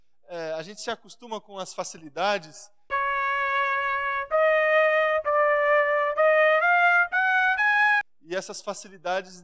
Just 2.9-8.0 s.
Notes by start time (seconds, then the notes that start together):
2.90 C#5
4.30 D#5
5.24 D5
6.16 D#5
6.61 F5
7.11 F#5
7.57 G#5